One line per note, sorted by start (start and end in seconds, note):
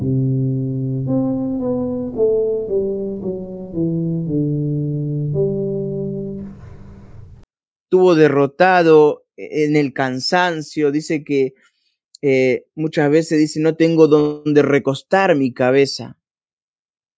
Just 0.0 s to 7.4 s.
0.00 1.07 C3
1.07 1.59 C4
1.59 2.13 B3
2.16 2.67 A3
2.67 3.21 G3
3.21 3.73 F#3
3.73 4.26 E3
4.26 5.33 D3
5.33 6.40 G3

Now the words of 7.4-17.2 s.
tuvo derrotado en el cansancio. Dice que eh, muchas veces dice, no tengo donde recostar mi cabeza.